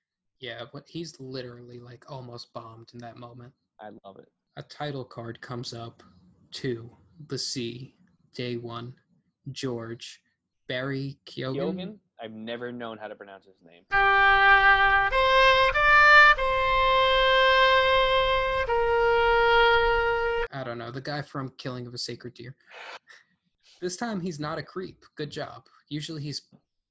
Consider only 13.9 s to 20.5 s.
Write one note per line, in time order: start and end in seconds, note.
13.91 15.11 G4
15.11 15.72 C5
15.74 16.35 D5
16.37 18.66 C5
18.67 20.47 A#4